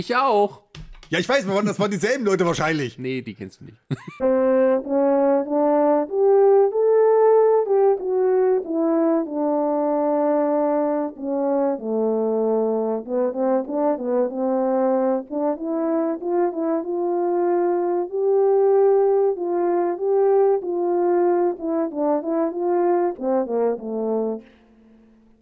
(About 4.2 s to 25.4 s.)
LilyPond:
\new Staff \with { instrumentName = "horn" } { \time 4/4 \tempo 4 = 95 c'4 cis'4 d'4 g'4 | a'4. g'8 fis'4 e'4 | d'2. cis'4 | a2 b8 c'8 d'8 b8 |
c'4. d'8 e'4 f'8 e'8 | f'2 g'2 | f'4 g'4 f'4. e'8 | d'8 e'8 f'4 c'8 ais8 a4 | }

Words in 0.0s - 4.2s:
Ich auch. Ja, ich weiß, wir waren- das waren dieselben Leute wahrscheinlich. Nee, die kennst du nicht.